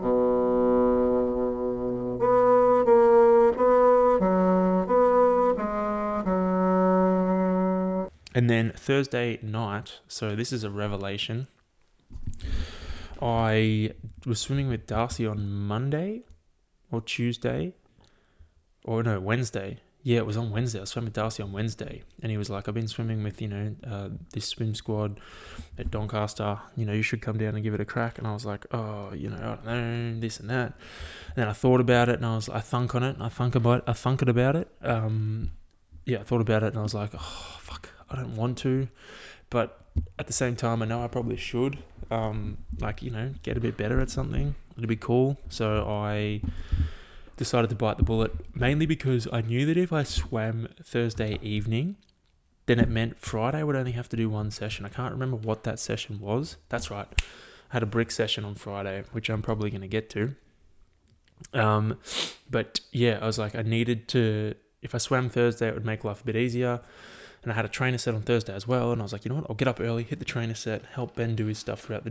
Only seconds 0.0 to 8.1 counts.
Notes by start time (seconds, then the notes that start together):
0.00 B2
2.18 B3
2.84 A#3
3.56 B3
4.19 F#3
4.86 B3
5.56 G#3
6.24 F#3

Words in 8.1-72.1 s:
And then Thursday night, so this is a revelation. I was swimming with Darcy on Monday or Tuesday, or no Wednesday, yeah, it was on Wednesday. I swam with Darcy on Wednesday, and he was like, "I've been swimming with you know uh, this swim squad at Doncaster. You know, you should come down and give it a crack." And I was like, "Oh, you know, I don't know this and that." And then I thought about it, and I was, I thunk on it, I thunk about, I thunk it about it. Um, yeah, I thought about it, and I was like, "Oh, fuck, I don't want to," but at the same time, I know I probably should. Um, like you know, get a bit better at something. It'd be cool. So I decided to bite the bullet mainly because I knew that if I swam Thursday evening, then it meant Friday would only have to do one session. I can't remember what that session was. That's right. I had a brick session on Friday, which I'm probably going to get to. Um, but yeah, I was like, I needed to, if I swam Thursday, it would make life a bit easier. And I had a trainer set on Thursday as well. And I was like, you know what? I'll get up early, hit the trainer set, help Ben do his stuff throughout the